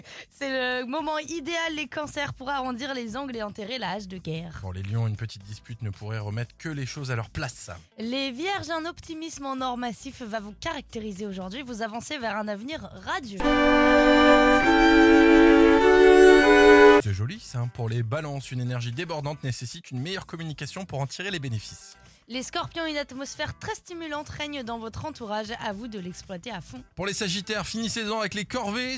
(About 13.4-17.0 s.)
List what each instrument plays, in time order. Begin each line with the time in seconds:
13.40 cello B3, viola D4, violin D5 G5
14.63 cello C#4, viola E4, violin A4
15.80 cello D4, viola F#4, violin F#5
16.42 viola G#4, violin B4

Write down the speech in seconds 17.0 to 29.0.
C'est joli ça. hein. Pour les balances, une énergie débordante nécessite une meilleure communication pour en tirer les bénéfices. Les scorpions, une atmosphère très stimulante règne dans votre entourage. À vous de l'exploiter à fond. Pour les sagittaires, finissez-en avec les corvées.